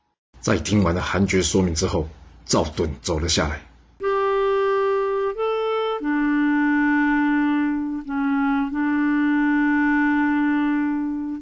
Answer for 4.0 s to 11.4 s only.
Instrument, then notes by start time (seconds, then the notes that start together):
clarinet
4.00 G4
5.35 A4
6.00 D4
8.05 C#4
8.71 D4